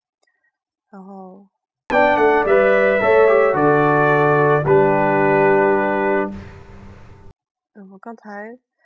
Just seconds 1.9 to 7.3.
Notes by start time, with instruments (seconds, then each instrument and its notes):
1.90 tuba B3, trombone D4, horn D5, trumpet G5
2.16 tuba A3, trumpet F#5
2.45 tuba G3, trombone B4, trumpet E5
3.00 tuba A3, trombone A4, horn C#5
3.27 trombone G4
3.53 tuba D3, trombone F#4, horn A4, trumpet D5
4.64 tuba G3, trombone D4, horn G4, trumpet B4